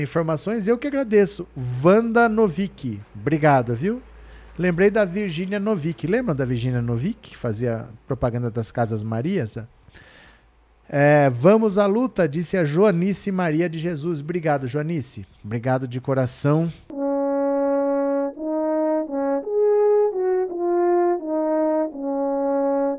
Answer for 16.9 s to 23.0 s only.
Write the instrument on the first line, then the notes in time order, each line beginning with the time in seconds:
horn
16.90 C#4
18.36 D#4
19.06 C#4
19.43 G#4
20.12 F#4
20.49 F4
21.19 D#4
21.92 C#4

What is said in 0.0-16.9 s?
informações. Eu que agradeço. Vanda Novik, obrigado, viu? Lembrei da Virgínia Novik. Lembram da Virgínia Novik, que fazia propaganda das Casas Marias? É, vamos à luta, disse a Joanice Maria de Jesus. Obrigado, Joanice. Obrigado de coração.